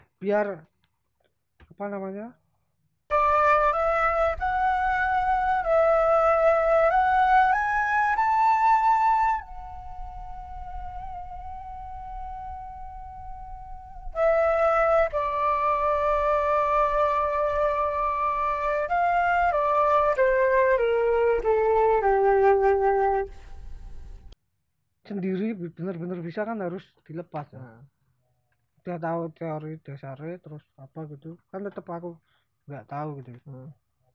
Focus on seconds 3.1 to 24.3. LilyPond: \new Staff \with { instrumentName = "flute" } { \time 4/4 \tempo 4 = 95 d''4 e''4 fis''2 | e''2 fis''4 gis''4 | a''2 fis''2~ | fis''1~ |
fis''4. e''4. d''4~ | d''1~ | d''4 f''4 d''4 c''4 | ais'4 a'4 g'2 | }